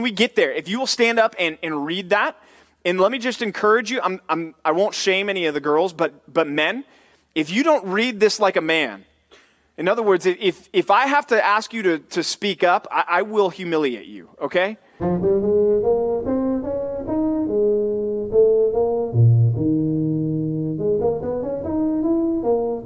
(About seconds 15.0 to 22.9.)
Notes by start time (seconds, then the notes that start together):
15.00 F3
15.21 G3
15.41 G#3
15.83 A#3
16.25 C4
16.63 C#4
17.07 D#4
17.47 G#3
18.31 A3
18.72 A#3
19.12 A#2
19.56 D#3
20.78 G#3
21.00 A#3
21.22 B3
21.42 C#4
21.64 D#4
22.03 E4
22.43 A#3